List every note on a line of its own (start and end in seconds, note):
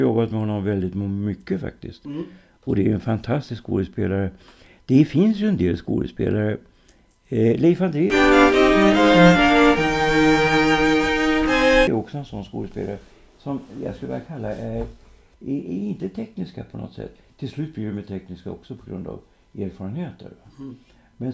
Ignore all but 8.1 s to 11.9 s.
8.10 8.52 B3
8.10 8.51 D4
8.10 8.94 G4
8.10 8.31 G5
8.31 8.52 F5
8.51 8.73 C4
8.51 9.34 D#4
8.51 8.94 D#5
8.74 8.94 G3
8.94 9.14 G#3
8.94 9.36 C5
8.94 9.75 F5
9.14 9.35 F3
9.34 9.77 A#3
9.34 9.76 D4
9.34 11.46 A#4
9.75 11.03 D#3
9.75 11.87 D#4
9.75 11.43 G5
11.03 11.45 D#4
11.46 11.87 C4
11.46 11.87 C5
11.46 11.87 G#5